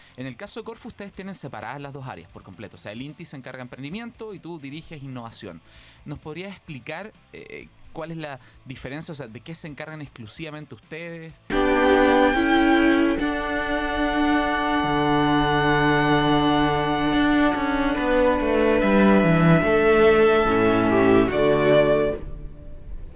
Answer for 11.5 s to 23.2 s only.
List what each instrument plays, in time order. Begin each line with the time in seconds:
11.50 cello B3, viola D4, violin G4 G5
12.33 cello C#4, viola E4, violin A4
13.19 viola D4, cello D4, violin F#5
14.83 cello D3
17.12 cello D4
17.55 cello C#4
17.95 cello B3, violin B4
18.40 cello A3
18.79 cello G3, violin E5
19.23 cello E3
19.62 cello A3, violin A4
20.45 cello A2, viola C#4
20.89 violin G4
21.28 cello D3, viola A3, violin F#4 D5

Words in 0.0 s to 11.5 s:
En el caso de Corfu, ustedes tienen separadas las dos áreas por completo. O sea, el INTI se encarga de emprendimiento y tú diriges innovación. ¿Nos podrías explicar eh, ¿Cuál es la diferencia? O sea, ¿de qué se encargan exclusivamente ustedes?